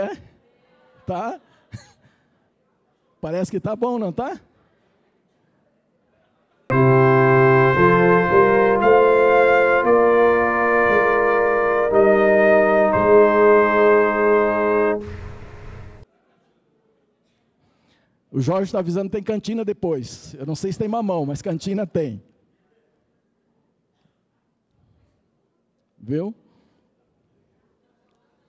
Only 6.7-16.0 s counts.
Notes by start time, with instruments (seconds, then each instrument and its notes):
6.70 tuba C3, trombone E4, horn G4, trumpet C5
7.75 tuba F3, trombone F4, horn A4
8.29 tuba G3, horn A#4
8.81 tuba A3, horn C5, trumpet F5
9.82 tuba A#3, horn A#4, trumpet D5
10.88 tuba G#3
11.89 tuba G3, trombone D#4, trumpet D#5
12.92 tuba G#3, horn G#4, trumpet C5